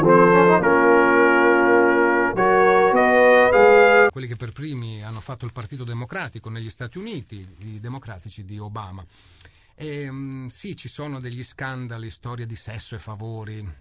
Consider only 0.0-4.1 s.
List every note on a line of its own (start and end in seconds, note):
0.00 0.58 F3
0.00 0.32 C4
0.00 0.60 A4
0.07 0.62 C5
0.32 0.46 C#4
0.46 0.61 D#4
0.58 2.33 A#3
0.58 2.36 C#4
0.58 2.35 F4
0.58 2.36 A#4
2.34 2.91 F#3
2.34 3.51 F#4
2.34 2.95 A#4
2.34 2.94 C#5
2.91 3.50 B3
2.91 4.10 B4
2.91 3.52 D#5
3.51 4.10 G#3
3.51 4.10 G#4
3.51 4.10 F5